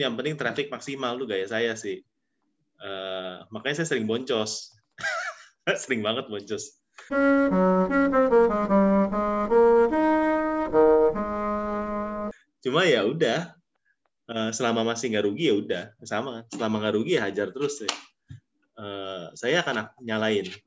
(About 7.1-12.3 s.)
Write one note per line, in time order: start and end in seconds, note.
7.11 7.50 C#4
7.50 7.88 F#3
7.88 8.08 C#4
8.11 8.30 C4
8.30 8.48 A#3
8.48 8.68 G#3
8.68 9.08 G3
9.11 9.49 G#3
9.49 9.89 A#3
9.90 10.70 D#4
10.71 11.11 D#3
11.13 12.31 G#3